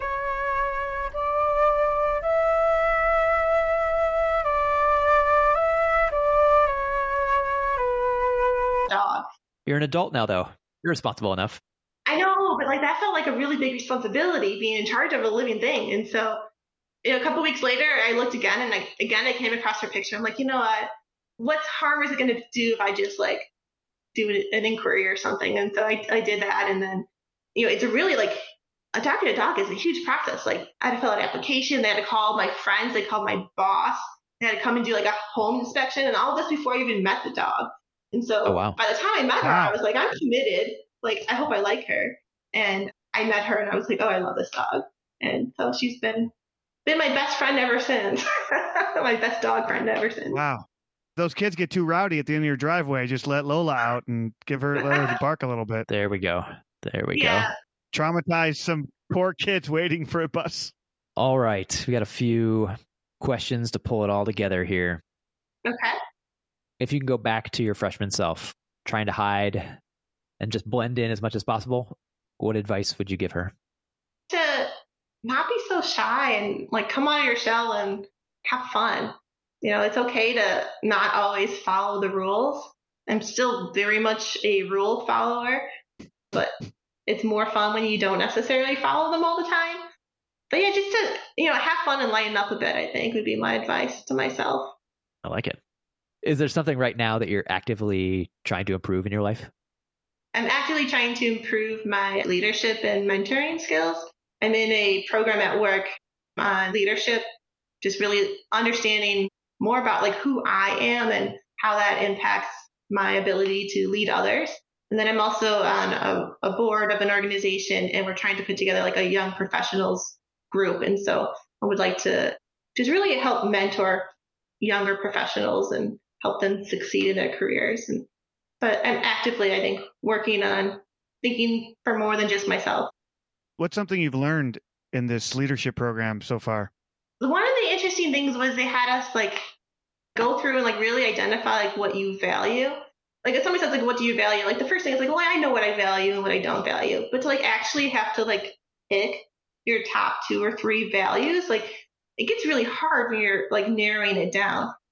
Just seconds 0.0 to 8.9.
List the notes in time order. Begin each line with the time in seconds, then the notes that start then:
0.00 C#5
1.13 D5
2.21 E5
4.43 D5
5.55 E5
6.11 D5
6.67 C#5
7.77 B4